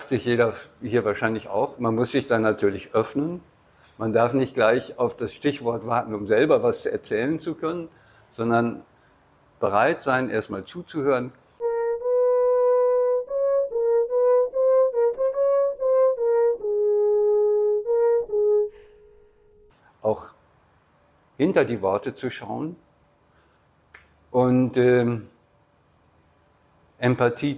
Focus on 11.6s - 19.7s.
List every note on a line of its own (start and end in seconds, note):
11.60 12.00 A#4
12.00 13.25 B4
13.27 13.69 C#5
13.70 14.09 A#4
14.09 14.50 B4
14.52 14.92 C5
14.92 15.13 A#4
15.16 15.33 C5
15.33 15.75 C#5
15.79 16.16 C5
16.16 16.58 A#4
16.60 17.85 G#4
17.85 18.26 A#4
18.28 18.70 G#4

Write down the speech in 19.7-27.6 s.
auch hinter die Worte zu schauen und ähm, Empathie